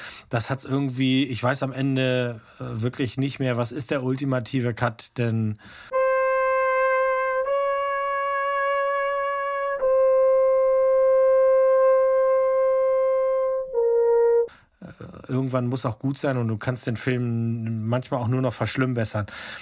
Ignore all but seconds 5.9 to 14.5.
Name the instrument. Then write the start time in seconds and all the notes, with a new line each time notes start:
horn
5.91 C5
7.45 C#5
9.80 C5
13.73 A#4